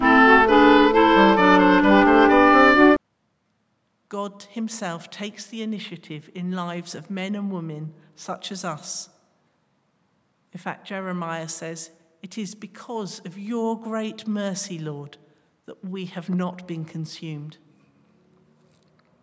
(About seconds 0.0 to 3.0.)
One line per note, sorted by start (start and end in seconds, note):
0.00 1.15 A3
0.00 0.43 C4
0.00 0.23 E4
0.00 0.47 A4
0.24 0.47 F#4
0.47 0.92 D4
0.47 0.91 G#4
0.47 0.93 B4
0.91 1.37 E4
0.91 1.82 A4
0.91 1.36 C5
1.15 1.37 G3
1.36 1.82 F#3
1.36 2.96 D4
1.36 1.59 D5
1.59 1.81 C5
1.82 2.04 G3
1.82 2.73 G4
1.82 2.05 B4
2.04 2.27 A3
2.04 2.28 C5
2.28 2.52 B3
2.28 2.96 D5
2.52 2.75 C4
2.73 2.96 D4
2.73 2.96 F#4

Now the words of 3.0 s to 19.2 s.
God Himself takes the initiative in lives of men and women such as us. In fact, Jeremiah says, It is because of your great mercy, Lord, that we have not been consumed.